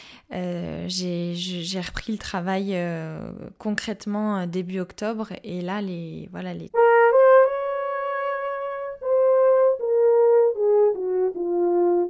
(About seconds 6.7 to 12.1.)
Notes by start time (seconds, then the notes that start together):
6.74 A#4
7.12 C5
7.45 C#5
9.01 C5
9.79 A#4
10.55 G#4
10.94 F#4
11.34 F4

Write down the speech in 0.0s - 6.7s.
Euh, j'ai repris le travail euh, concrètement euh, début octobre et là les voilà les